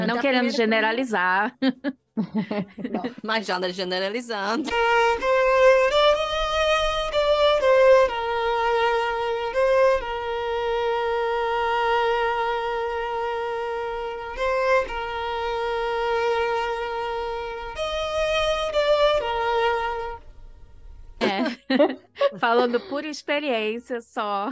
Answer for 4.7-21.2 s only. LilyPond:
\new Staff \with { instrumentName = "violin" } { \time 4/4 \tempo 4 = 124 ais'4 c''4. d''8 dis''4~ | dis''4 d''4 c''4 ais'4~ | ais'2 c''4 ais'4~ | ais'1~ |
ais'1 | c''4 ais'2.~ | ais'2. dis''4~ | dis''4 d''4 ais'2 | }